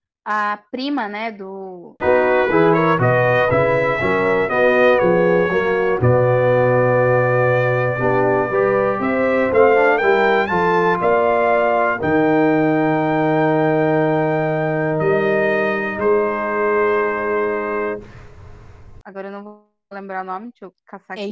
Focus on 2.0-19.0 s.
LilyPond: <<
  \new Staff \with { instrumentName = "trumpet" } { \time 4/4 \tempo 4 = 120 b'4. cis''8 dis''4 e''4~ | e''4 dis''4 cis''2 | d''1~ | d''2 e''4 f''4 |
g''4 a''4 f''2 | g''1~ | g''2 dis''2 | c''1 | }
  \new Staff \with { instrumentName = "horn" } { \time 4/4 fis'4 gis'8 ais'8 b'2 | ais'4 fis'4 gis'4 fis'4~ | fis'1 | g'4 b'4 c''2 |
ais'4 a'4 d''2 | ais'1~ | ais'1 | gis'1 | }
  \new Staff \with { instrumentName = "trombone" } { \time 4/4 dis'4 e'4 fis'4 e'4 | cis'4 b2 ais4 | b1 | d'4 g'2 c'8 d'8 |
e'4 f'2. | dis'1~ | dis'1~ | dis'1 | }
  \new Staff \with { instrumentName = "tuba" } { \time 4/4 b4 e4 b,4 cis4 | fis4 b4 f4 fis4 | b,1 | b4 g4 c'4 a4 |
g4 f4 ais2 | dis1~ | dis2 g2 | gis1 | }
>>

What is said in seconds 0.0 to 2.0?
a prima, né, do.